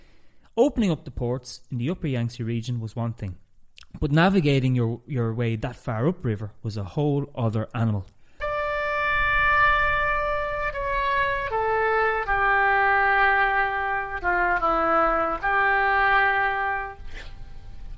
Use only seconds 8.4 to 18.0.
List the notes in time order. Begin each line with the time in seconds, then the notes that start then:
8.40 D5
10.73 C#5
11.50 A4
12.26 G4
14.22 F4
14.59 E4
15.42 G4